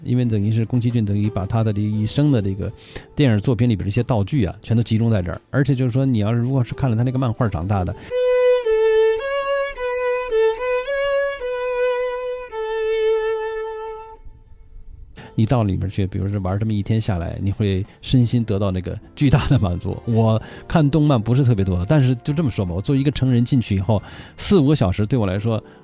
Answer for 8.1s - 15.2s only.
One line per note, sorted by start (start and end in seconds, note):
8.10 8.64 B4
8.64 9.19 A4
9.19 9.74 C#5
9.76 10.29 B4
10.29 10.56 A4
10.57 10.85 B4
10.85 11.39 C#5
11.39 12.49 B4
12.49 14.14 A4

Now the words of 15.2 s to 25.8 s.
你到里面去，比如说玩这么一天下来，你会身心得到那个巨大的满足。我看动漫不是特别多的，但是就这么说吧，我作为一个成人进去以后，四五个小时对我来说，